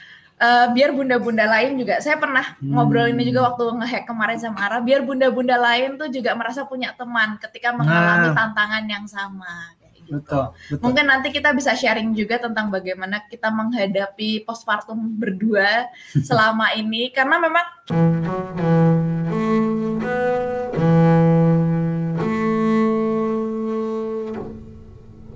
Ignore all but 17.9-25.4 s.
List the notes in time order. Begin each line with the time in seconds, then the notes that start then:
17.90 E3
18.25 F#3
18.59 E3
19.30 A3
20.02 B3
20.76 E3
22.21 A3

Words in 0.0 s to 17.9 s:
uh, biar bunda-bunda lain juga saya pernah hmm. ngobrol ini juga waktu ngehack kemarin sama Ara biar bunda-bunda lain tuh juga merasa punya teman ketika mengalami nah. tantangan yang sama gitu. Betul, betul. Mungkin nanti kita bisa sharing juga tentang bagaimana kita menghadapi postpartum berdua selama ini karena memang